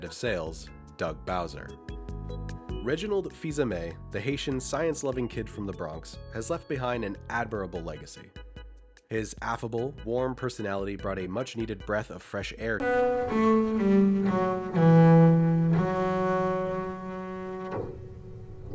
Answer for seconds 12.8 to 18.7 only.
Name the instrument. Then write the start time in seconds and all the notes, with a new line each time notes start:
double bass
12.80 B3
13.30 A3
13.78 G3
14.28 F#3
14.76 E3
15.76 F#3